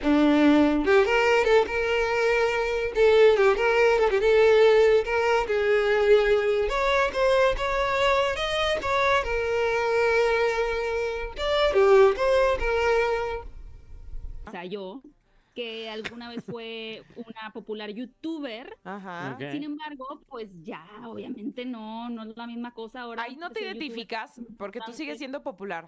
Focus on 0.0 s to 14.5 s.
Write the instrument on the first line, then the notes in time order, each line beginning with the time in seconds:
violin
0.02 D4
0.85 G4
1.05 A#4
1.44 A4
1.66 A#4
2.95 A4
3.36 G4
3.57 A#4
3.99 A4
4.10 G4
4.20 A4
5.04 A#4
5.47 G#4
6.68 C#5
7.13 C5
7.57 C#5
8.36 D#5
8.81 C#5
9.23 A#4
11.37 D5
11.73 G4
12.16 C5
12.59 A#4